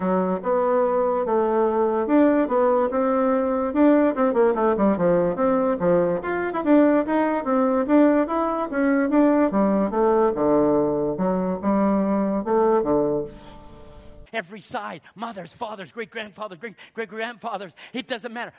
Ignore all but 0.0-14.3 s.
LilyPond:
\new Staff \with { instrumentName = "bassoon" } { \time 4/4 \tempo 4 = 145 fis4 b2 a4~ | a4 d'4 b4 c'4~ | c'4 d'4 c'8 ais8 a8 g8 | f4 c'4 f4 f'8. e'16 |
d'4 dis'4 c'4 d'4 | e'4 cis'4 d'4 g4 | a4 d2 fis4 | g2 a4 d4 | }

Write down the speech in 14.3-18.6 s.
every side. Mothers, fathers, great grandfathers, great great grandfathers. It doesn't matter.